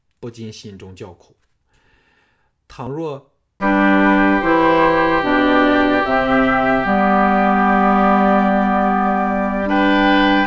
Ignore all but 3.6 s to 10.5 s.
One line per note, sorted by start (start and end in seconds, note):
3.60 4.40 G3
3.60 4.42 D4
3.60 9.69 G4
3.60 4.41 B4
4.41 5.21 E3
4.41 5.21 E4
4.41 5.22 C5
5.21 6.03 B2
5.21 6.03 D4
5.21 6.05 D5
6.05 6.84 C3
6.05 6.82 C4
6.05 6.86 E5
6.82 10.47 G3
6.82 9.65 B3
6.82 9.69 D5
9.65 10.46 D4
9.65 10.47 B4
9.65 10.47 G5